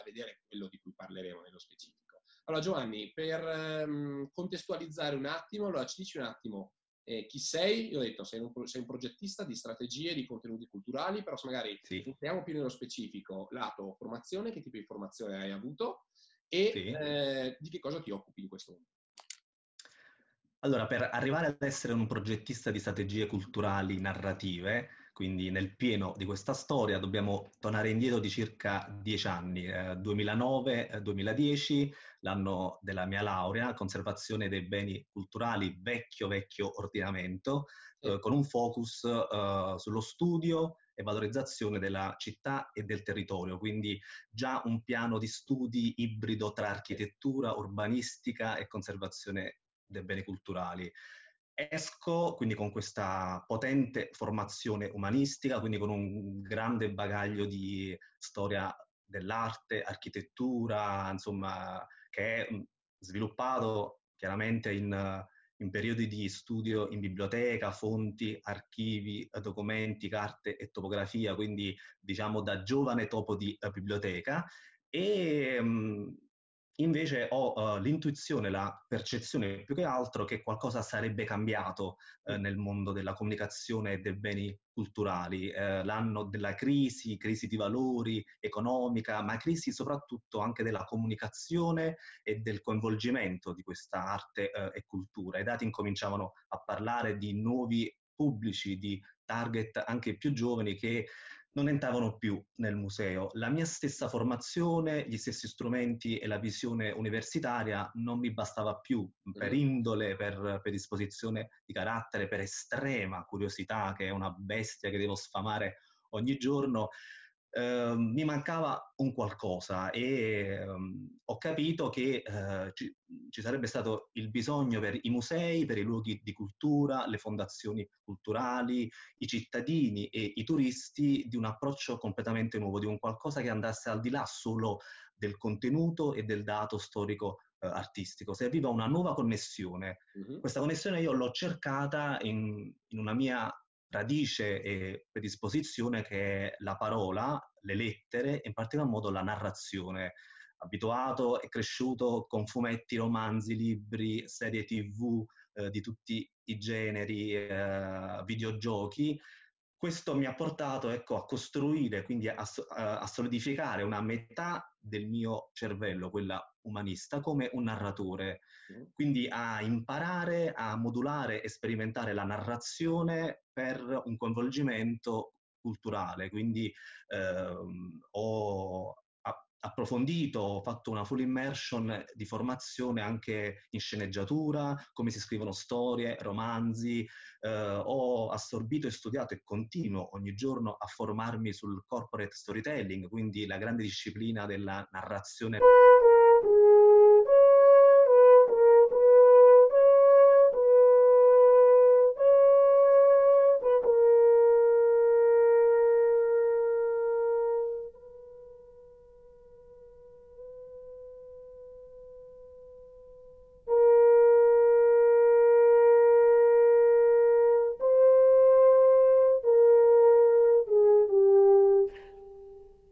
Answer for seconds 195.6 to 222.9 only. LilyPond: \new Staff \with { instrumentName = "horn" } { \time 4/4 \tempo 4 = 73 b'8 ais'8 gis'4 cis''4 b'8 ais'8 | b'4 cis''4 b'2 | cis''4.~ cis''16 b'16 ais'2~ | ais'2. b'4~ |
b'1~ | b'2 ais'2~ | ais'2. c''4~ | c''4 ais'4. gis'8 g'4 | }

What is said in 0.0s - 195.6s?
a vedere quello di cui parleremo nello specifico. Allora Giovanni, per um, contestualizzare un attimo, allora ci dici un attimo eh, chi sei? Io ho detto, sei un, sei un, progettista di strategie di contenuti culturali, però se magari sì. entriamo più nello specifico, lato formazione, che tipo di formazione hai avuto e sì. eh, di che cosa ti occupi in questo momento? Allora, per arrivare ad essere un progettista di strategie culturali narrative, quindi nel pieno di questa storia dobbiamo tornare indietro di circa dieci anni, eh, 2009-2010, eh, l'anno della mia laurea, conservazione dei beni culturali, vecchio vecchio ordinamento, eh, con un focus eh, sullo studio e valorizzazione della città e del territorio, quindi già un piano di studi ibrido tra architettura, urbanistica e conservazione dei beni culturali esco quindi con questa potente formazione umanistica, quindi con un grande bagaglio di storia dell'arte, architettura, insomma, che è sviluppato chiaramente in, in periodi di studio in biblioteca, fonti, archivi, documenti, carte e topografia, quindi diciamo da giovane topo di uh, biblioteca. E mh, Invece ho uh, l'intuizione, la percezione più che altro che qualcosa sarebbe cambiato uh, nel mondo della comunicazione e dei beni culturali. Uh, l'anno della crisi, crisi di valori, economica, ma crisi soprattutto anche della comunicazione e del coinvolgimento di questa arte e cultura. I dati incominciavano a parlare di nuovi pubblici, di target anche più giovani che non entravano più nel museo. La mia stessa formazione, gli stessi strumenti e la visione universitaria non mi bastava più per indole, per predisposizione di carattere, per estrema curiosità, che è una bestia che devo sfamare ogni giorno eh, mi mancava un qualcosa e um, ho capito che eh, ci, ci, sarebbe stato il bisogno per i musei, per i luoghi di cultura, le fondazioni culturali, i cittadini e i turisti di un approccio completamente nuovo, di un qualcosa che andasse al di là solo del contenuto e del dato storico eh, artistico. Serviva una nuova connessione. Mm-hmm. Questa connessione io l'ho cercata in, in una mia radice e predisposizione che è la parola, le lettere e in particolar modo la narrazione. Abituato e cresciuto con fumetti, romanzi, libri, serie tv eh, di tutti i generi, eh, videogiochi, questo mi ha portato ecco, a costruire, quindi a, a, solidificare una metà del mio cervello, quella umanista, come un narratore. Quindi a imparare a modulare e sperimentare la narrazione per un coinvolgimento culturale. Quindi ehm, ho approfondito, ho fatto una full immersion di formazione anche in sceneggiatura, come si scrivono storie, romanzi, eh, ho assorbito e studiato e continuo ogni giorno a formarmi sul corporate storytelling, quindi la grande disciplina della narrazione